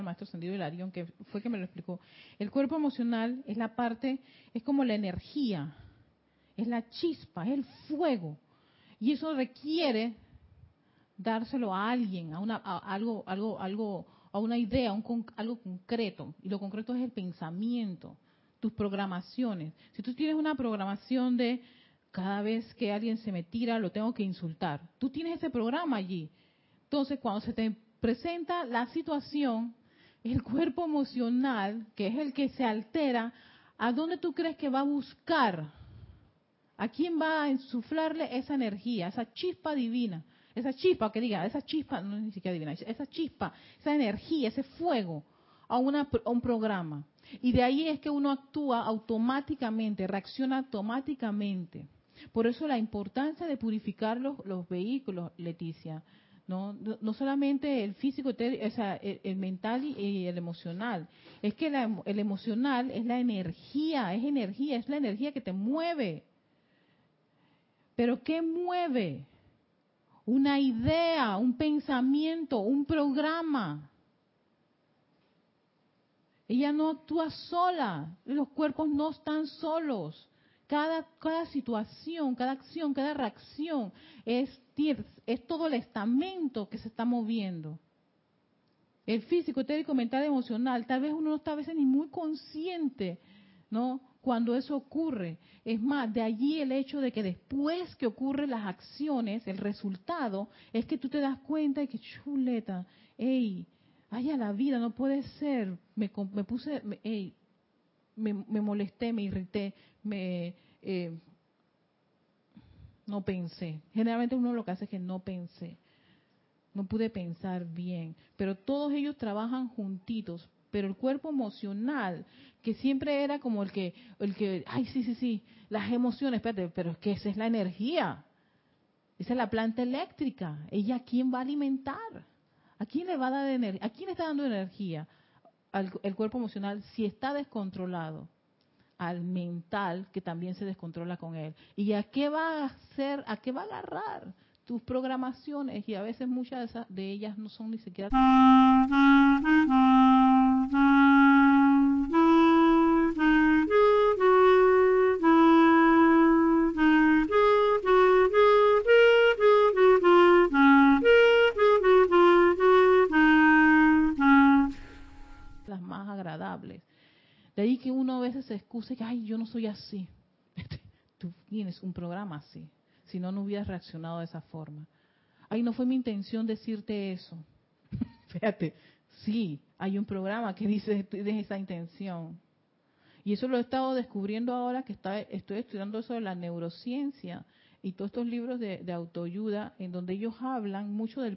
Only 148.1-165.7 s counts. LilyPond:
\new Staff \with { instrumentName = "clarinet" } { \time 4/4 \tempo 4 = 116 c'4. cis'4 dis'8 c'4~ | c'4 cis'2~ cis'8. e'16~ | e'4.~ e'16 dis'4 gis'4 fis'16~ | fis'4.~ fis'16 e'2~ e'16~ |
e'8. dis'4 gis'4 fis'4 gis'16~ | gis'8. ais'4 gis'8. fis'8 f'4 | cis'4 ais'4 gis'8 fis'8 f'4 | fis'4 dis'2 cis'4 | }